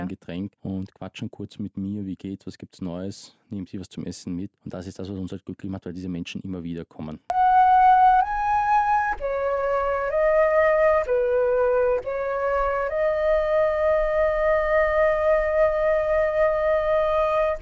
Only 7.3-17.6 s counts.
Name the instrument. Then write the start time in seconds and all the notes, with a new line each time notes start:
flute
7.30 F#5
8.21 G#5
9.19 C#5
10.10 D#5
11.06 B4
12.04 C#5
12.89 D#5